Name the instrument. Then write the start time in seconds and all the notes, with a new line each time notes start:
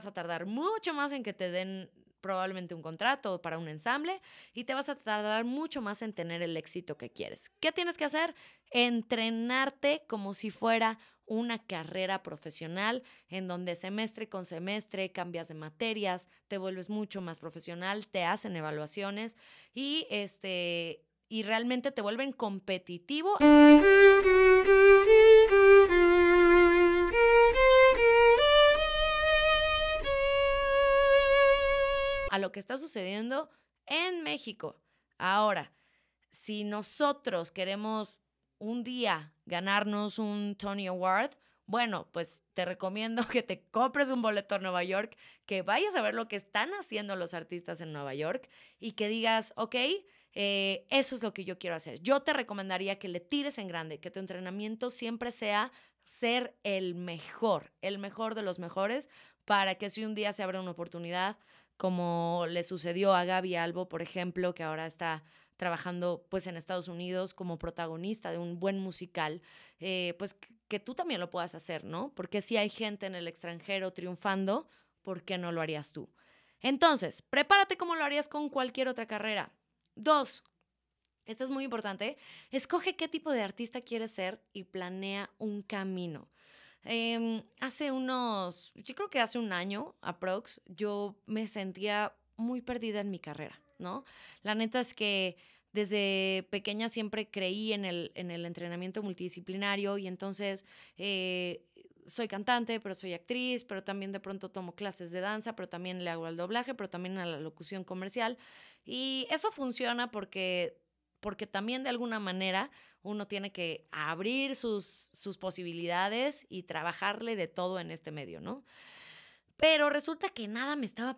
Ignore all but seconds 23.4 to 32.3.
violin
23.40 D4
23.81 G4
24.23 F#4
24.65 G4
25.06 A4
25.49 G4
25.88 F4
27.11 A#4
27.54 C5
27.96 A#4
28.38 D5
28.76 D#5
30.03 C#5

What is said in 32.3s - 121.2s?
a lo que está sucediendo en México. Ahora, si nosotros queremos un día ganarnos un Tony Award, bueno, pues te recomiendo que te compres un boleto a Nueva York, que vayas a ver lo que están haciendo los artistas en Nueva York y que digas, ok, eh, eso es lo que yo quiero hacer. Yo te recomendaría que le tires en grande, que tu entrenamiento siempre sea ser el mejor, el mejor de los mejores, para que si un día se abra una oportunidad, como le sucedió a Gaby Albo, por ejemplo, que ahora está trabajando pues en Estados Unidos como protagonista de un buen musical, eh, pues que, tú también lo puedas hacer, ¿no? Porque si hay gente en el extranjero triunfando, ¿por qué no lo harías tú? Entonces, prepárate como lo harías con cualquier otra carrera. Dos, esto es muy importante, escoge qué tipo de artista quieres ser y planea un camino. Em, hace unos, yo creo que hace un año, aprox, yo me sentía muy perdida en mi carrera. ¿no? La neta es que desde pequeña siempre creí en el, en el entrenamiento multidisciplinario y entonces eh, soy cantante, pero soy actriz, pero también de pronto tomo clases de danza, pero también le hago al doblaje, pero también a la locución comercial. Y eso funciona porque porque también de alguna manera uno tiene que abrir sus, sus posibilidades y trabajarle de todo en este medio, ¿no? Pero resulta que nada me estaba